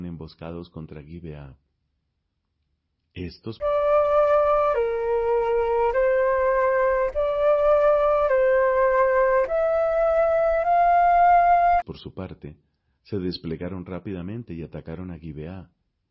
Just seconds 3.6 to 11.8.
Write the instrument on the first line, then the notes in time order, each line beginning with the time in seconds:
flute
3.60 D5
4.74 A#4
5.93 C5
7.14 D5
8.28 C5
9.47 E5
10.64 F5